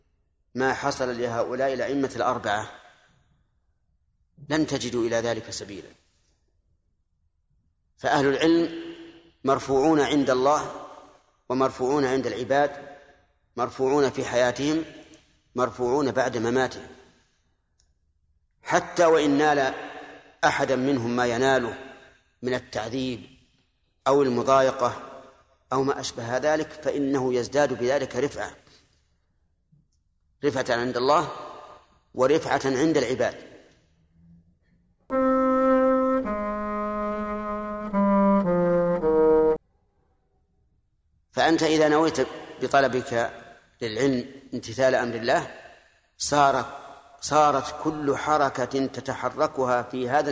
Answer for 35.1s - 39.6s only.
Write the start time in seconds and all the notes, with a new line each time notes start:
35.10 C4
36.24 G#3
37.91 G3
38.43 F3
39.00 D#3